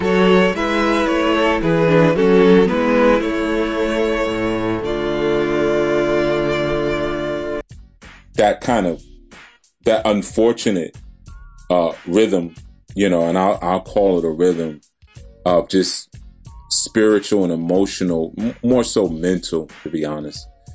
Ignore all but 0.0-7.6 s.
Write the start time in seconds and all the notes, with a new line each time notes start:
0.00 F#3 F#4 A4 C#5
0.52 G#3 E4 B4 E5
1.06 A3 C#5
1.34 A4
1.62 E3 G#4 B4
1.87 D4
2.15 F#3 C#4 F#4 A4
2.65 G#3 B3 E4 B4
3.20 A3 C#5
4.28 A2
4.82 D3 F4 D5